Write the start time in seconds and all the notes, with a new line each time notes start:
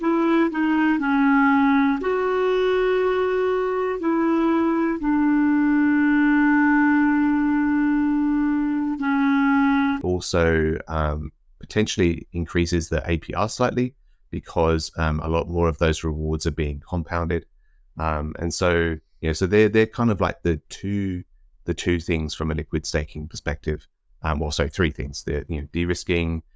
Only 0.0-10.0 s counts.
0.00 E4
0.50 D#4
0.99 C#4
2.00 F#4
4.00 E4
5.00 D4
8.99 C#4